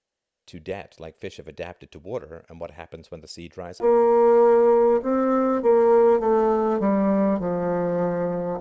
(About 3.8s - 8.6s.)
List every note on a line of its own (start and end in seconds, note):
3.80 5.00 A#3
5.02 5.62 C4
5.62 6.19 A#3
6.19 6.79 A3
6.79 7.39 G3
7.39 8.59 F3